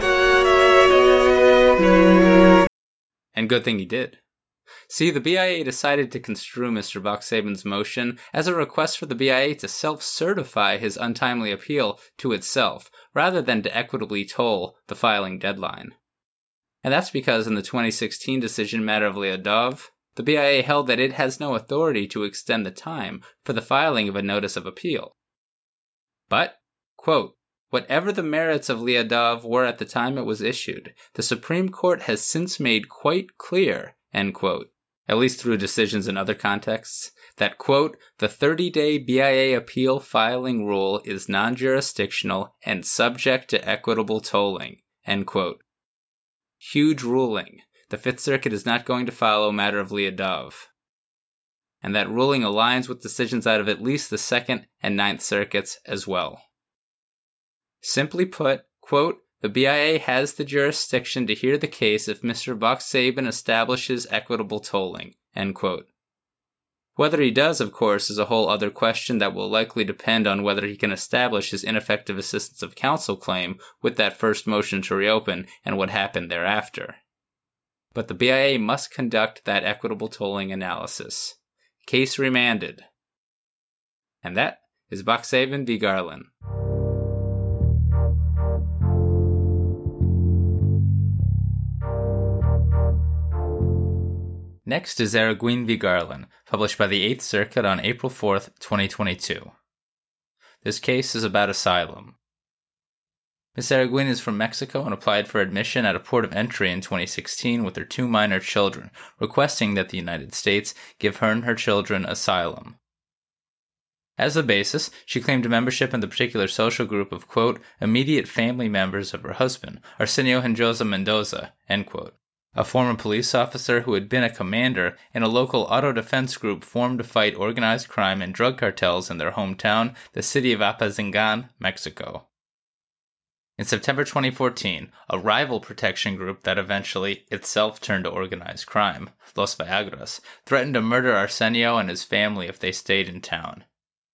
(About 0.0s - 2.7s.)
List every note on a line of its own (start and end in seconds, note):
0.00 0.89 A#3
0.00 1.78 F#4
0.00 1.32 C#5
0.00 0.44 F#5
0.44 0.88 E5
0.89 1.77 B3
0.89 1.77 D#5
1.33 2.21 B4
1.77 2.65 F#3
1.77 2.66 E4
1.77 2.67 C#5
2.23 2.67 A#4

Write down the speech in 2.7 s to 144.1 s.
And good thing he did. See, the BIA decided to construe Mr. Boch-Saban's motion as a request for the BIA to self certify his untimely appeal to itself, rather than to equitably toll the filing deadline. And that's because in the 2016 decision matter of Liadov, the BIA held that it has no authority to extend the time for the filing of a notice of appeal. But, quote, whatever the merits of Liadov were at the time it was issued, the Supreme Court has since made quite clear, end quote, at least through decisions in other contexts, that, quote, the 30 day BIA appeal filing rule is non jurisdictional and subject to equitable tolling, end quote. Huge ruling. The Fifth Circuit is not going to follow matter of Liadov. And that ruling aligns with decisions out of at least the Second and Ninth Circuits as well. Simply put, quote, the BIA has the jurisdiction to hear the case if Mr. Boch-Saban establishes equitable tolling, end quote. Whether he does, of course, is a whole other question that will likely depend on whether he can establish his ineffective assistance of counsel claim with that first motion to reopen and what happened thereafter. But the BIA must conduct that equitable tolling analysis. Case remanded. And that is Boch-Saban v. Garland. Next is Araguin v. Garland, published by the Eighth Circuit on April 4th, 2022. This case is about asylum. Ms. Araguin is from Mexico and applied for admission at a port of entry in 2016 with her two minor children, requesting that the United States give her and her children asylum. As a basis, she claimed membership in the particular social group of, quote, immediate family members of her husband, Arsenio Hinojosa Mendoza, end quote a former police officer who had been a commander in a local auto defense group formed to fight organized crime and drug cartels in their hometown, the city of Apatzingan, Mexico. In September 2014, a rival protection group that eventually itself turned to organized crime, Los Viagras, threatened to murder Arsenio and his family if they stayed in town.